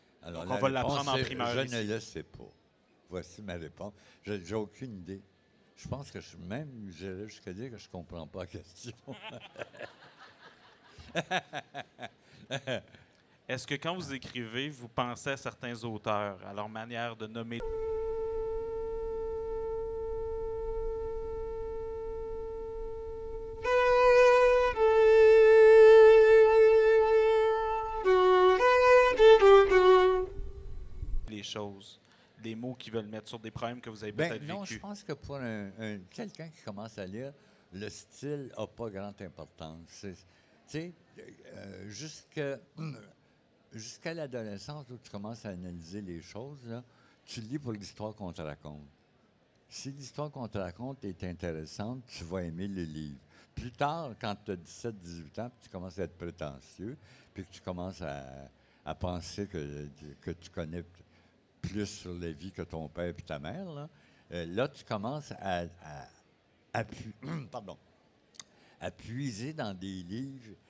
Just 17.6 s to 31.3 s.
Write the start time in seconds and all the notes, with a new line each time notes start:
17.60 A4
23.65 B4
24.73 A4
28.03 F#4
28.59 B4
29.17 A4
29.40 G4
29.70 F#4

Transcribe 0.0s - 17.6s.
Alors, Donc, on va l'apprendre en primeur Je ici. ne le sais pas. Voici ma réponse. Je n'ai aucune idée. Je pense que je, même, j'irais jusqu'à dire que je ne comprends pas la question. Est-ce que quand vous écrivez, vous pensez à certains auteurs, à leur manière de nommer